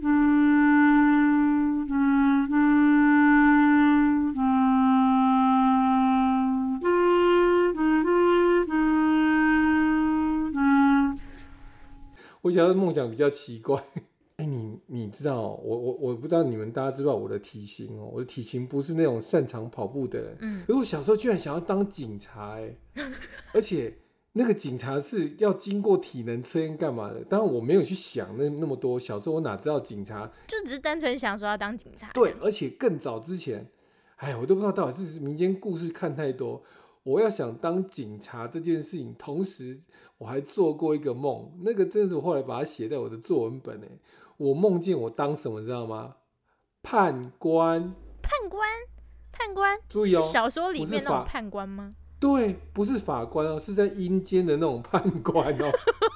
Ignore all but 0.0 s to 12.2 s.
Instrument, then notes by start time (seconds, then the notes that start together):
clarinet
0.00 D4
1.86 C#4
2.48 D4
4.33 C4
6.81 F4
7.73 D#4
8.03 F4
8.66 D#4
10.51 C#4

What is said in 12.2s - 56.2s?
我小时候梦想比较奇怪。哎，你你知道我我我不知道你们大家知道我的体型哦，我的体型不是那种擅长跑步的人。嗯，可我小时候居然想要当警察，哎，而且。那个警察是要经过体能测验干嘛的？当然我没有去想那那么多。小时候我哪知道警察就只是单纯想说要当警察。对，而且更早之前，哎，我都不知道到底是民间故事看太多。我要想当警察这件事情，同时我还做过一个梦，那个真的是我后来把它写在我的作文本诶。我梦见我当什么，知道吗？判官。判官？判官？注意哦，小说里面那种判官吗？对，不是法官哦，是在阴间的那种判官哦。